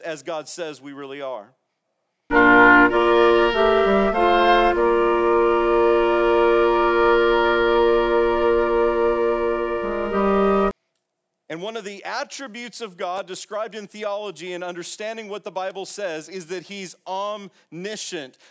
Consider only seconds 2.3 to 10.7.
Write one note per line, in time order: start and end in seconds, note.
2.30 2.91 A#2
2.30 2.90 D4
2.30 2.89 F4
2.30 2.90 A#4
2.89 3.52 A#3
2.89 3.51 F4
2.89 4.11 A#4
2.89 3.51 D5
3.52 3.83 A3
3.52 4.15 G4
3.52 4.13 E5
3.84 4.11 G3
4.11 4.72 A3
4.11 10.10 F4
4.11 4.74 C5
4.11 4.74 F5
4.74 9.79 A#3
4.74 10.71 A#4
4.74 10.10 D5
9.82 10.12 G#3
10.10 10.71 G3
10.10 10.71 G4
10.10 10.71 D#5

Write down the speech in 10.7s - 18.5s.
And one of the attributes of God described in theology and understanding what the Bible says is that He's omniscient.